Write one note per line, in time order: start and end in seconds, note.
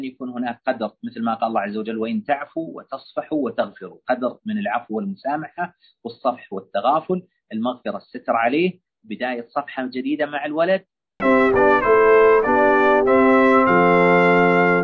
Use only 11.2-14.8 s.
11.20 11.50 C4
11.20 11.52 C4
11.20 11.81 G4
11.20 11.51 E5
11.53 11.83 B3
11.53 11.82 D4
11.53 11.81 D5
11.81 12.45 A3
11.81 12.43 E4
11.81 12.44 A4
11.81 12.41 C5
12.43 13.06 B3
12.43 13.04 D4
12.43 13.65 G4
12.43 13.03 D5
13.04 14.83 C4
13.04 13.66 C4
13.04 13.66 E5
13.65 14.83 F3
13.65 14.83 A4
13.65 14.83 F5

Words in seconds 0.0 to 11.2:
يكون هناك قدر مثل ما قال الله عز وجل وإن تعفوا وتصفحوا وتغفروا. قدر من العفو والمسامحة والصفح والتغافل المغفرة الستر عليه بداية صفحة جديدة مع الولد